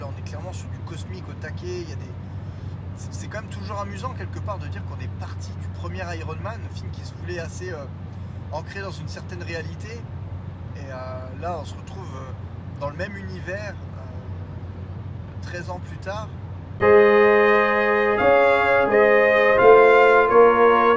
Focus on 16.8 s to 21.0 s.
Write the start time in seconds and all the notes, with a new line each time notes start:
16.80 G#3 G#4 C5 D#5
18.17 C#4 C#5 F5
18.86 G#3 C5 D#5
19.56 A3 F4 F5
20.27 A#3 A#4 C#5